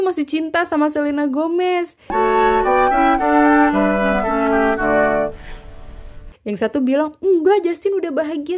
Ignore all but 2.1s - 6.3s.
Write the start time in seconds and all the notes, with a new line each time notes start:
2.10 A3 F#4 C#5 A5
2.63 B3 D5 G5
2.90 C#4 E4 E5
3.17 D4 A4 F#5
3.44 G5
3.72 G3 B4 E5
3.99 C#4
4.11 B3
4.23 A3 C#4 A4
4.51 G4
4.76 D3 A3 F#4 D5